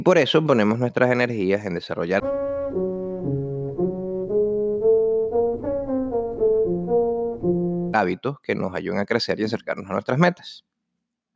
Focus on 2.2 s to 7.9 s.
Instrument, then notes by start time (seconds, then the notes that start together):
tuba
2.21 C#4
2.73 F#3
3.24 C#3
3.77 F#3
4.28 G#3
4.80 A3
5.31 A#3
5.62 C#4
5.86 C4
6.11 A#3
6.39 A3
6.65 F3
6.87 A#3
7.42 F3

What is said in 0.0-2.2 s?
por eso ponemos nuestras energías en desarrollar